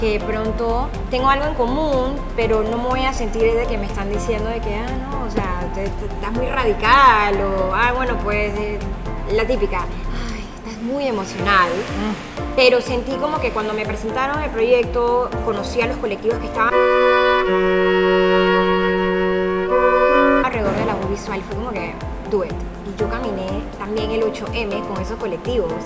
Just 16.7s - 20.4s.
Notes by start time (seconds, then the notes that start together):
16.70 B3 F#4 B4 D5
17.44 F#3 A#4 C#5
19.67 B3 B4 D5
20.08 C#4